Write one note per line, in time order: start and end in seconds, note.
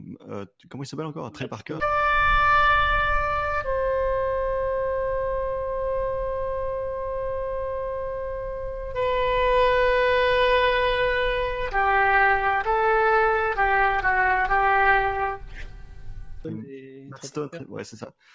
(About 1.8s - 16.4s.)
1.80 3.64 D5
3.64 8.94 C5
8.94 11.71 B4
11.71 12.64 G4
12.65 13.56 A4
13.56 14.02 G4
14.02 14.48 F#4
14.48 15.40 G4